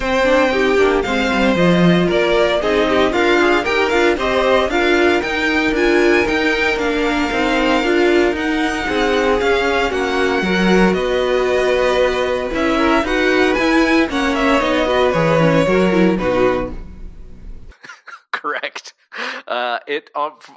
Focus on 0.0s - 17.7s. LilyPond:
<<
  \new Staff \with { instrumentName = "violin" } { \time 4/4 \tempo 4 = 115 g''2 f''4 dis''4 | d''4 dis''4 f''4 g''8 f''8 | dis''4 f''4 g''4 gis''4 | g''4 f''2. |
fis''2 f''4 fis''4~ | fis''4 dis''2. | e''4 fis''4 gis''4 fis''8 e''8 | dis''4 cis''2 b'4 | }
  \new Staff \with { instrumentName = "violin" } { \time 4/4 c''4 g'4 c''2 | ais'4 gis'8 g'8 f'4 ais'4 | c''4 ais'2.~ | ais'1~ |
ais'4 gis'2 fis'4 | ais'4 b'2.~ | b'8 ais'8 b'2 cis''4~ | cis''8 b'4. ais'4 fis'4 | }
  \new Staff \with { instrumentName = "viola" } { \time 4/4 c'8 d'8 dis'8 d'8 c'4 f'4~ | f'4 dis'4 ais'8 gis'8 g'8 f'8 | g'4 f'4 dis'4 f'4 | dis'4 d'4 dis'4 f'4 |
dis'2 cis'2 | fis'1 | e'4 fis'4 e'4 cis'4 | dis'8 fis'8 gis'8 cis'8 fis'8 e'8 dis'4 | }
  \new Staff \with { instrumentName = "cello" } { \time 4/4 c'4. ais8 gis8 g8 f4 | ais4 c'4 d'4 dis'8 d'8 | c'4 d'4 dis'4 d'4 | dis'4 ais4 c'4 d'4 |
dis'4 c'4 cis'4 ais4 | fis4 b2. | cis'4 dis'4 e'4 ais4 | b4 e4 fis4 b,4 | }
>>